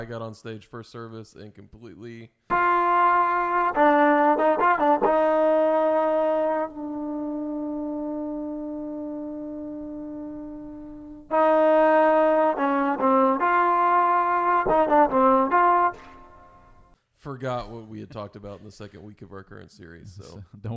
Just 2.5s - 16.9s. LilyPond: \new Staff \with { instrumentName = "trombone" } { \time 4/4 \tempo 4 = 143 f'2. d'4~ | d'8 dis'8 f'8 d'8 dis'2~ | dis'2 d'2~ | d'1~ |
d'1~ | d'4 dis'2. | cis'4 c'4 f'2~ | f'4 dis'8 d'8 c'4 f'4 | }